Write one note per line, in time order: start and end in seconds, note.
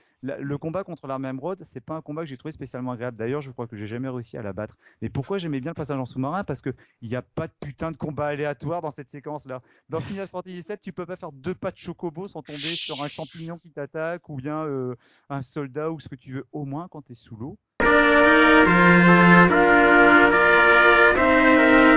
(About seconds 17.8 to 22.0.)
17.80 18.65 A#3
17.80 18.24 D4
17.80 19.05 A#4
17.80 18.66 D5
18.24 18.65 D#4
18.65 19.49 F3
18.65 19.49 F4
18.65 19.49 C5
19.06 19.48 A4
19.49 21.15 A#3
19.49 20.32 D4
19.49 20.29 F4
19.49 20.32 A#4
20.29 21.15 F4
20.29 21.13 A#4
20.29 21.15 D5
21.15 21.97 C4
21.15 21.97 D#4
21.15 21.57 C5
21.15 21.97 E5
21.57 21.97 A#4